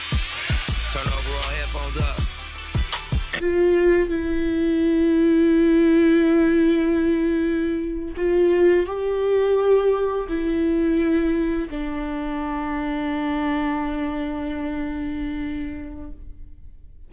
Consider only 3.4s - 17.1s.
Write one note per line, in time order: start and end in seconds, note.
3.40 4.09 F4
4.09 8.15 E4
8.16 8.86 F4
8.86 10.27 G4
10.28 11.69 E4
11.69 16.11 D4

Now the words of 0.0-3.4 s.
Turn the overall headphones up.